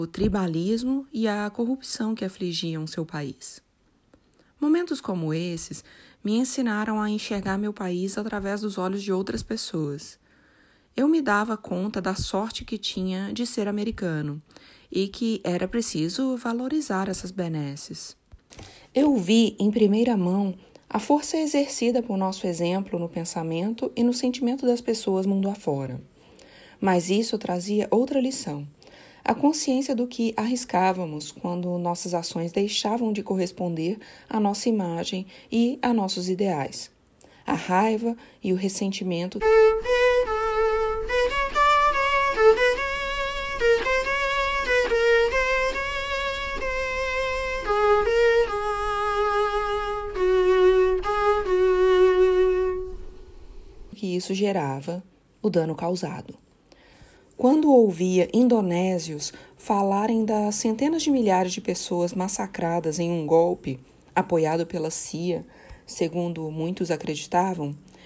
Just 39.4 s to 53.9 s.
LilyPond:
\new Staff \with { instrumentName = "viola" } { \time 4/4 \tempo 4 = 142 a'4 b'4 a'2 | b'8 cis''8 d''4 cis''4 a'8 b'8 | cis''2 ais'8 c''8 cis''4~ | cis''8 b'8 ais'4 c''4 cis''4~ |
cis''4 c''2~ c''8 gis'8~ | gis'8 ais'4 gis'2~ gis'8~ | gis'4. fis'2 gis'8~ | gis'8 fis'2.~ fis'8 | }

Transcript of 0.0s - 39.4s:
o tribalismo e a corrupção que afligiam seu país. Momentos como esses me ensinaram a enxergar meu país através dos olhos de outras pessoas. Eu me dava conta da sorte que tinha de ser americano e que era preciso valorizar essas benesses. Eu vi em primeira mão a força exercida por nosso exemplo no pensamento e no sentimento das pessoas mundo afora. Mas isso trazia outra lição. A consciência do que arriscávamos quando nossas ações deixavam de corresponder à nossa imagem e a nossos ideais. A raiva e o ressentimento